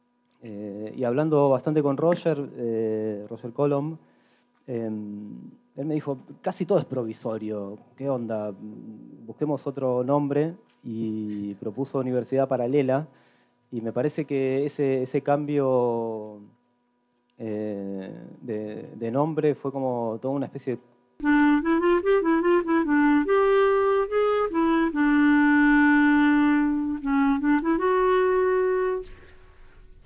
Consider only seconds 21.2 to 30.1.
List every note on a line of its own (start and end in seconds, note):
21.20 21.61 D4
21.62 21.79 E4
21.79 22.00 F4
22.02 22.22 G4
22.22 22.41 E4
22.41 22.61 F4
22.64 22.84 E4
22.84 23.25 D4
23.25 24.07 G4
24.08 24.49 G#4
24.50 24.91 E4
24.91 26.98 D4
27.01 27.39 C#4
27.39 27.60 D4
27.61 27.78 E4
27.78 29.02 F#4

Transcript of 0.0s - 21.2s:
Eh, y hablando bastante con Roger, Roger Colom, em, él me dijo, casi todo es provisorio, ¿qué onda? Busquemos otro nombre. Y propuso Universidad Paralela. Y me parece que ese, ese cambio eh, de, nombre fue como toda una especie